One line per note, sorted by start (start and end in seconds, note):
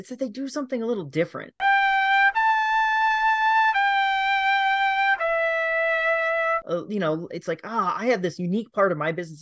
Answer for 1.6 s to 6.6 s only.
1.60 2.31 G5
2.34 3.74 A5
3.74 5.16 G5
5.19 6.62 E5